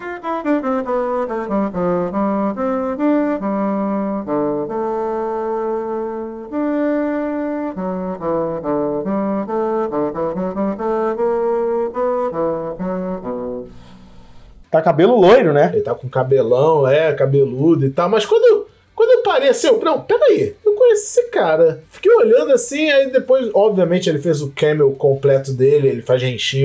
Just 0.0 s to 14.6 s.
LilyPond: \new Staff \with { instrumentName = "bassoon" } { \time 4/4 \tempo 4 = 141 f'8 e'8 d'8 c'8 b4 a8 g8 | f4 g4 c'4 d'4 | g2 d4 a4~ | a2.~ a16 d'8.~ |
d'2~ d'16 fis4 e8.~ | e16 d4 g4 a4 d8 e16~ | e16 fis8 g8 a4 ais4.~ ais16 | b4 e4 fis4 b,4 | }